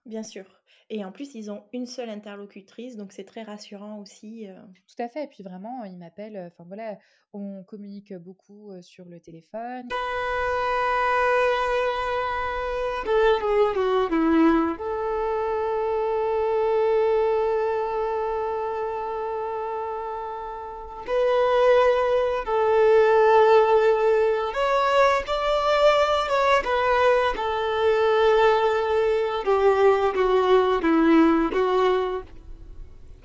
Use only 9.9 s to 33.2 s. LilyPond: \new Staff \with { instrumentName = "violin" } { \time 4/4 \tempo 4 = 86 b'1~ | b'8 a'8 gis'8 fis'8 e'4 a'4~ | a'1~ | a'1 |
b'2 a'2~ | a'4 cis''4 d''4. cis''8 | b'4 a'2. | g'4 fis'4 e'4 fis'4 | }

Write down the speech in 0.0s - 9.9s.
Bien sûr. Et en plus, ils ont une seule interlocutrice, donc c'est très rassurant aussi. Tout à fait. Et puis vraiment, ils m'appellent. Enfin voilà, on communique beaucoup sur le téléphone.